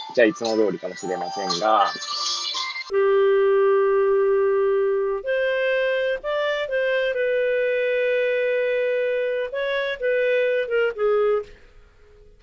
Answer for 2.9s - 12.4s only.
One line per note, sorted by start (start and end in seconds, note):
2.90 5.23 G4
5.23 6.18 C5
6.22 6.68 D5
6.68 7.14 C5
7.14 9.50 B4
9.51 9.99 C#5
10.00 10.68 B4
10.68 10.92 A#4
10.95 11.42 G#4